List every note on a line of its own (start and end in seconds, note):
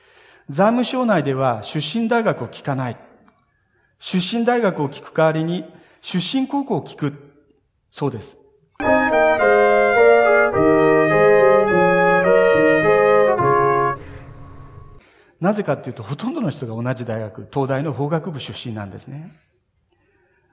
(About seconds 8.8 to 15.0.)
8.80 9.10 C4
8.80 9.39 D#4
8.80 9.94 D#5
8.80 9.10 G#5
9.10 9.39 A#3
9.10 9.38 G5
9.38 9.95 G#3
9.38 9.95 C5
9.38 10.53 F5
9.95 10.52 A#3
9.95 10.23 A#4
9.95 10.52 D5
10.25 10.52 G#4
10.52 11.12 D#3
10.52 11.09 G4
10.52 11.09 A#4
10.52 11.66 D#5
11.09 11.38 G#3
11.09 12.24 G#4
11.09 11.67 C5
11.38 11.67 G3
11.66 12.23 F3
11.66 12.82 C#5
11.66 12.23 G#5
12.23 12.52 F#3
12.23 12.82 A#4
12.23 13.38 D#5
12.54 12.81 D#3
12.81 13.38 G#3
12.81 13.26 G#4
12.81 13.39 C5
13.26 13.37 F#4
13.37 13.96 C#3
13.37 13.94 F4
13.37 13.96 G#4
13.37 13.99 C#5